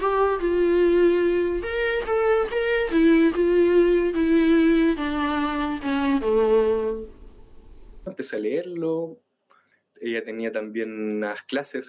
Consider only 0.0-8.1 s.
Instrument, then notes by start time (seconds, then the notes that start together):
viola
0.00 G4
0.39 F4
1.62 A#4
2.06 A4
2.51 A#4
2.91 E4
3.34 F4
4.14 E4
4.96 D4
5.82 C#4
6.21 A3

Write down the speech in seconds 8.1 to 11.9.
empecé a leerlo. Ella tenía también unas clases